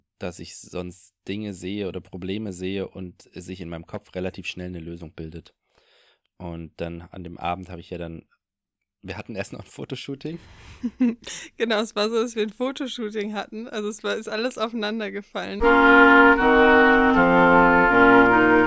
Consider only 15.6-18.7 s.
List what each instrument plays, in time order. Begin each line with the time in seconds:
15.60 bassoon A#3, clarinet C#4, oboe F4, flute A#4
16.36 bassoon D#3, clarinet C4, oboe F#4
17.13 bassoon F3, oboe F4, flute A4
17.89 bassoon A#2, clarinet C#4, flute A#4
18.29 clarinet D#4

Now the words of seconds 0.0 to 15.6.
dass ich sonst Dinge sehe oder Probleme sehe und sich in meinem Kopf relativ schnell eine Lösung bildet. Und dann an dem Abend habe ich ja dann wir hatten erst noch ein Fotoshooting. genau, es war so, dass wir ein Fotoshooting hatten. Also es war ist alles aufeinander gefallen.